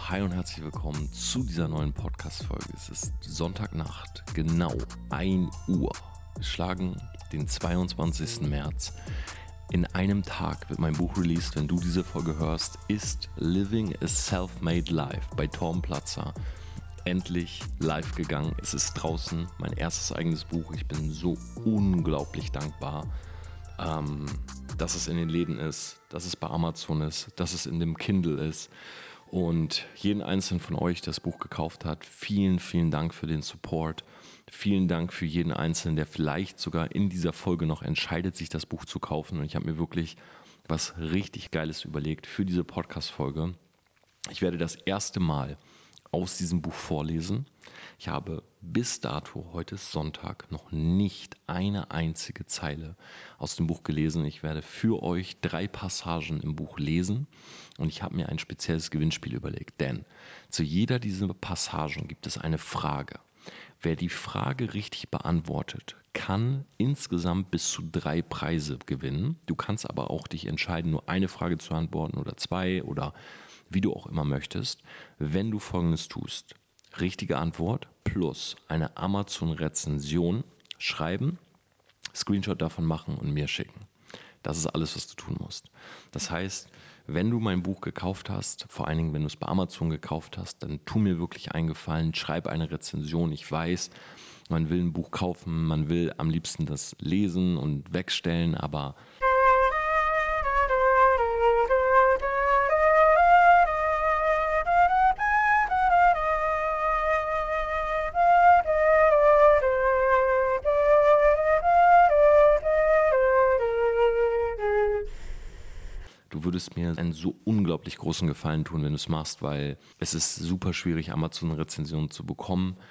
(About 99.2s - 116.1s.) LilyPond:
\new Staff \with { instrumentName = "flute" } { \time 4/4 \tempo 4 = 121 c''4 dis''4. cis''8 c''4 | ais'4 c''4 cis''4 dis''4 | f''4 dis''2 f''8 fis''8 | gis''4 fis''8 f''8 dis''2~ |
dis''2 f''4 dis''4 | d''4 c''2 d''4~ | d''8 dis''8 f''4 d''4 dis''4 | c''4 ais'2 gis'4 | }